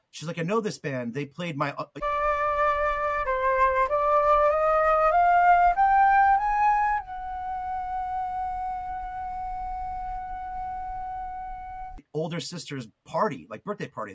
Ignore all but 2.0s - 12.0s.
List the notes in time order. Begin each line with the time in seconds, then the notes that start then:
2.00 D5
3.25 C5
3.88 D5
4.50 D#5
5.11 F5
5.75 G5
6.37 G#5
6.99 F#5